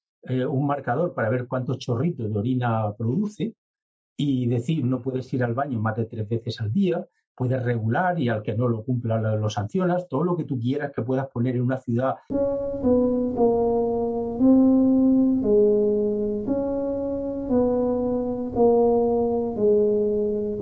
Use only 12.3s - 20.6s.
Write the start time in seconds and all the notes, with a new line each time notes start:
12.30 C#4
12.83 B3
13.36 A#3
14.39 C4
15.42 G#3
16.47 C#4
17.49 B3
18.55 A#3
19.56 G#3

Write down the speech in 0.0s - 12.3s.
eh, un marcador para ver cuántos chorritos de orina produce, y decir no puedes ir al baño más de tres veces al día, puedes regular y al que no lo cumpla lo, sancionas, todo lo que tú quieras que puedas poner en una ciudad